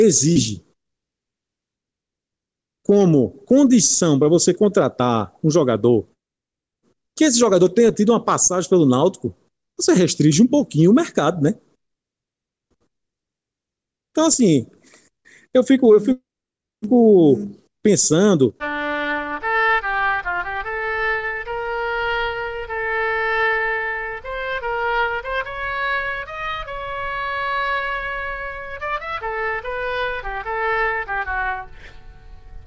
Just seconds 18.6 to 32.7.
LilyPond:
\new Staff \with { instrumentName = "oboe" } { \time 4/4 \tempo 4 = 147 d'2 a'4 g'4 | f'8 g'8 a'2 ais'4~ | ais'2 a'2~ | a'4.~ a'16 c''4 ais'4~ ais'16~ |
ais'16 c''8 cis''2 dis''4 cis''16~ | cis''1~ | cis''4 d''8 e''8 a'4 b'4~ | b'8 g'8 a'4. g'8 fis'4 | }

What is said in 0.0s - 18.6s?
exige como condição para você contratar um jogador que esse jogador tenha tido uma passagem pelo Náutico, você restringe um pouquinho o mercado, né? Então, assim, eu fico, eu fico pensando